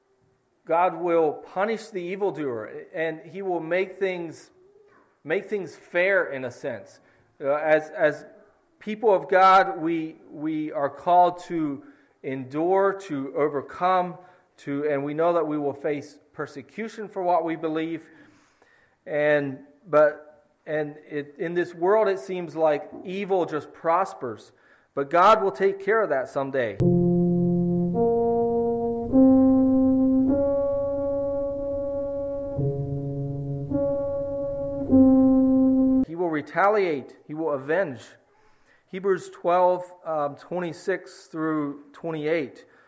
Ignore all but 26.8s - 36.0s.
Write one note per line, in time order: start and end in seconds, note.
26.80 27.94 F3
27.94 29.09 A#3
29.11 30.27 C4
30.28 32.57 C#4
32.57 33.70 C#3
33.70 34.86 C#4
34.90 36.04 C4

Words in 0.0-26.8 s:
God will punish the evildoer and he will make things, make things fair in a sense. Uh, as, as people of God, we, we are called to endure, to overcome, to, and we know that we will face persecution for what we believe. And, but, and it, in this world, it seems like evil just prospers. But God will take care of that someday.